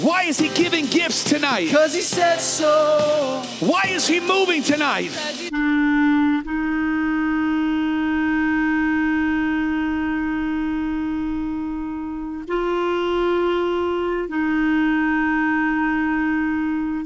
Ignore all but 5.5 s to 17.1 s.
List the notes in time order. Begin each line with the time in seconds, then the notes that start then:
5.50 D4
6.44 D#4
12.47 F4
14.28 D#4